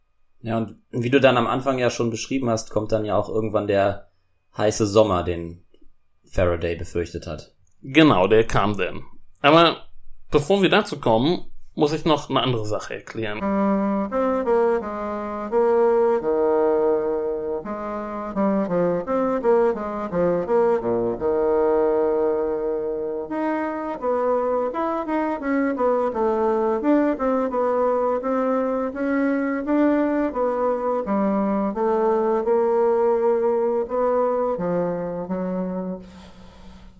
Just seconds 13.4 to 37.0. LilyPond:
\new Staff \with { instrumentName = "bassoon" } { \time 4/4 \tempo 4 = 85 g4 c'8 ais8 gis4 ais4 | dis2 gis4 g8 f8 | c'8 ais8 gis8 f8 ais8 ais,8 dis4~ | dis2 dis'4 b4 |
e'8 dis'8 cis'8 b8 a4 d'8 c'8 | b4 c'4 cis'4 d'4 | b4 g4 a4 ais4~ | ais4 b4 f4 fis4 | }